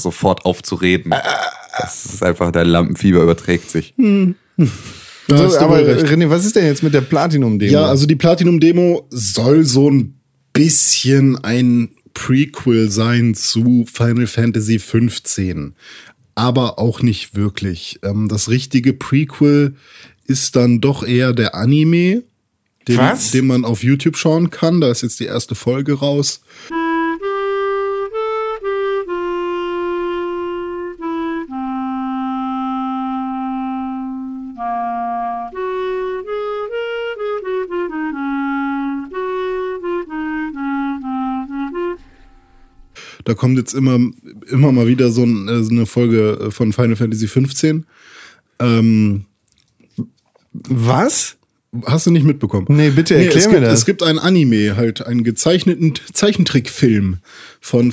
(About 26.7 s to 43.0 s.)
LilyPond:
\new Staff \with { instrumentName = "clarinet" } { \time 4/4 \tempo 4 = 126 e'4 g'2 a'4 | g'4 f'2.~ | f'4 e'4 c'2~ | c'1~ |
c'8 ais2 fis'4. | gis'4 ais'4 gis'8 fis'8 f'8 dis'8 | cis'2 fis'4. f'8 | dis'4 cis'4 c'4 cis'8 f'8 | }